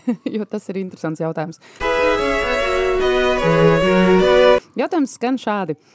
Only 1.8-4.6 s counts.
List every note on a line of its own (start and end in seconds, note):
1.80 1.97 E4
1.80 2.59 G#4
1.80 2.17 B4
1.80 3.00 E5
1.99 2.19 D#4
2.17 2.39 C#4
2.17 2.97 C#5
2.42 2.59 B3
2.59 2.99 A#3
2.59 3.40 F#4
2.99 3.42 B3
2.99 3.79 B4
2.99 3.37 D#5
3.37 3.80 G#4
3.37 4.17 C#5
3.43 3.82 E3
3.81 4.20 F#3
3.81 4.58 F#4
3.81 4.23 A#4
4.19 4.58 B3
4.19 4.58 B4
4.19 4.58 D5